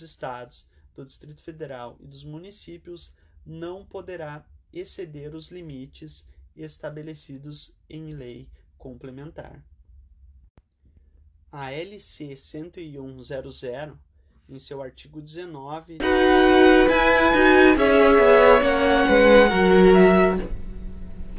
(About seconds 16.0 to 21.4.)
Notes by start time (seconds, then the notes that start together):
16.00 D#4 F#4 B4 F#5
16.89 E4 G#5
17.33 D#4 F#4
17.75 C#4 G#4 C#5 E5
18.18 B3
18.60 A#3 C#4 F#5
19.08 G#3 B4
19.49 F#3 F#4 A#4
19.93 E5